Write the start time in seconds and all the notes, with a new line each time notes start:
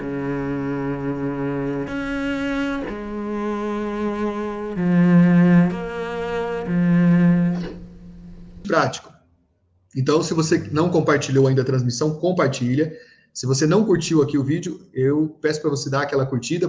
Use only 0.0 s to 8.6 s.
0.00 C#3
1.87 C#4
2.88 G#3
4.76 F3
5.71 A#3
6.67 F3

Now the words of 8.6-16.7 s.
prático. Então, se você não compartilhou ainda a transmissão, compartilha. Se você não curtiu aqui o vídeo, eu peço para você dar aquela curtida,